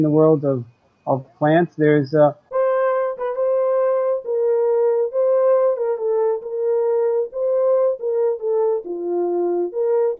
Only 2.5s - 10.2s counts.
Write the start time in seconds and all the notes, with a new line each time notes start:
2.51 C5
3.17 B4
3.35 C5
4.24 A#4
5.12 C5
5.76 A#4
5.97 A4
6.41 A#4
7.32 C5
7.99 A#4
8.39 A4
8.85 F4
9.72 A#4